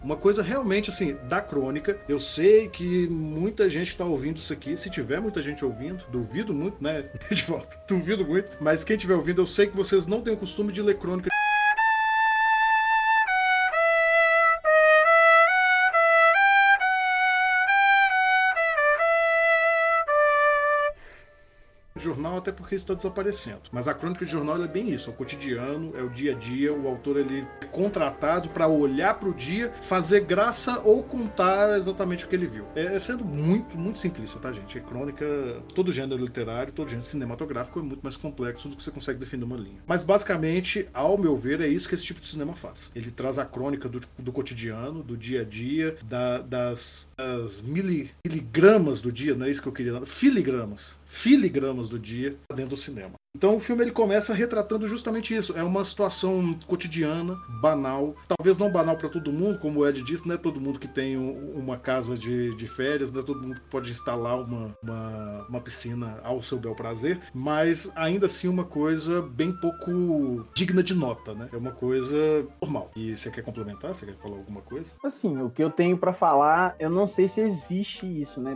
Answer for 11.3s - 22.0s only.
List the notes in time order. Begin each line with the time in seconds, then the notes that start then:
11.30 G#5
11.76 A5
13.27 F#5
13.72 E5
14.64 D#5
15.04 E5
15.47 F#5
15.92 E5
16.34 G5
16.79 F#5
17.67 G5
18.10 F#5
18.55 E5
18.75 D5
18.98 E5
20.07 D5